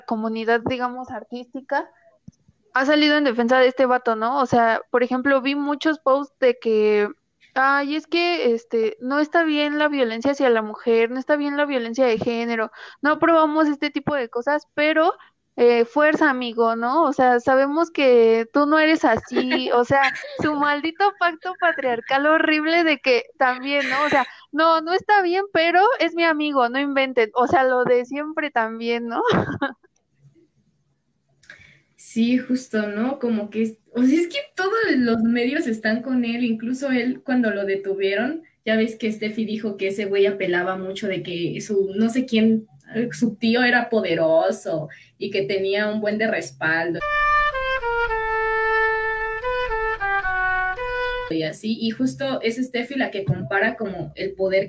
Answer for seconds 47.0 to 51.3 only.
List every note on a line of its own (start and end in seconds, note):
47.00 47.52 D5
47.52 47.79 C5
47.81 48.08 A#4
48.08 49.42 A4
49.42 49.69 B4
49.69 49.96 A4
50.00 50.22 G4
50.22 50.76 F#4
50.76 51.30 B4